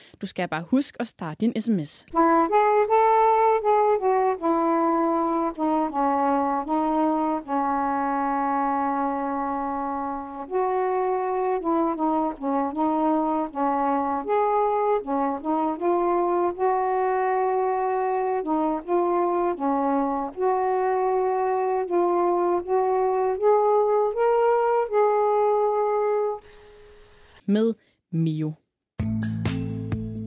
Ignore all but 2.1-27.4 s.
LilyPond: \new Staff \with { instrumentName = "saxophone" } { \time 4/4 \tempo 4 = 79 e'8 gis'8 a'4 gis'8 fis'8 e'4~ | e'8 dis'8 cis'4 dis'4 cis'4~ | cis'2. fis'4~ | fis'8 e'8 dis'8 cis'8 dis'4 cis'4 |
gis'4 cis'8 dis'8 f'4 fis'4~ | fis'4. dis'8 f'4 cis'4 | fis'2 f'4 fis'4 | gis'4 ais'4 gis'2 | }